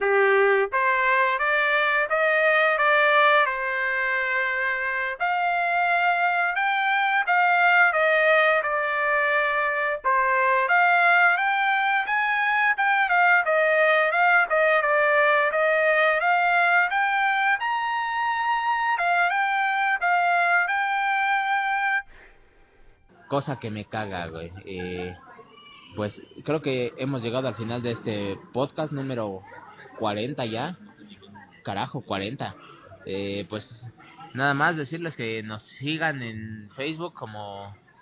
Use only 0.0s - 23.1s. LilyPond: \new Staff \with { instrumentName = "trumpet" } { \time 4/4 \tempo 4 = 87 g'4 c''4 d''4 dis''4 | d''4 c''2~ c''8 f''8~ | f''4. g''4 f''4 dis''8~ | dis''8 d''2 c''4 f''8~ |
f''8 g''4 gis''4 g''8 f''8 dis''8~ | dis''8 f''8 dis''8 d''4 dis''4 f''8~ | f''8 g''4 ais''2 f''8 | g''4 f''4 g''2 | }